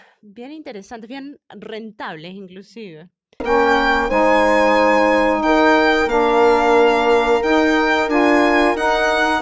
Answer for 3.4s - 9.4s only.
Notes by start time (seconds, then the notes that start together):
3.40 A#3 C#4 A#4 G5
4.08 G#3 D#4 C5 G#5
5.42 D#4 A#4 G5
6.06 A#3 D4 F5
7.42 D#4 G5
8.07 D4 F4 G#5
8.74 D#4 F#5